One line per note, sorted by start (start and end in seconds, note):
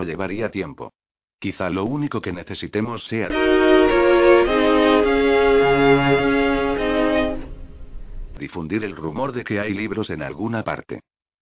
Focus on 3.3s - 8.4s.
3.30 3.89 D#4
3.30 3.90 F#4
3.30 4.45 A#4
3.30 3.88 D#5
3.89 4.46 A#3
3.89 4.48 F4
3.89 4.44 C#5
4.44 5.03 C4
4.44 5.02 D#4
4.44 7.33 G#4
4.44 5.02 D#5
5.02 6.75 C#4
5.02 5.61 C#4
5.02 6.77 F5
5.62 6.18 C#3
6.18 6.76 C#4
6.77 7.35 C4
6.77 7.37 D#4
6.77 7.35 D#5